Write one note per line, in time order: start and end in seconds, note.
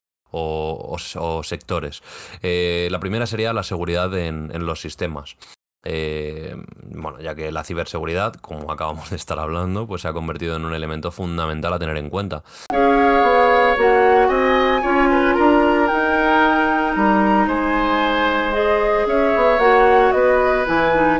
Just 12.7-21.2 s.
12.70 13.22 C#4
12.70 13.77 G#4
12.70 14.28 C#5
12.70 13.77 F5
13.22 13.75 B3
13.77 14.29 A#3
13.77 14.82 F#4
13.77 14.28 F#5
14.28 14.82 C4
14.28 14.81 D#5
14.28 15.34 G#5
14.81 15.37 C#4
14.81 15.88 F4
14.81 15.08 C#5
15.11 15.34 B4
15.34 15.91 D4
15.34 17.47 A#4
15.34 15.87 A#5
15.87 18.52 D#4
15.87 16.96 D#4
15.87 16.93 G5
16.95 17.47 G3
16.95 17.48 A#5
17.47 19.06 G#3
17.47 19.06 C5
17.47 18.53 G#5
18.52 19.58 G#4
18.52 19.06 D#5
19.06 19.32 C#4
19.06 20.14 C#5
19.06 19.59 E5
19.35 19.58 B3
19.58 20.11 A#3
19.58 20.65 F#4
19.58 20.11 F#5
20.11 20.66 B3
20.11 21.20 B4
20.11 20.64 D#5
20.65 21.20 E3
20.65 20.92 E4
20.65 21.20 G#5
20.93 21.20 D#4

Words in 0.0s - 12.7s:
o, sectores. la primera sería la seguridad en, en los sistemas. Bueno, ya que la ciberseguridad, como acabamos de estar hablando, pues se ha convertido en un elemento fundamental a tener en cuenta.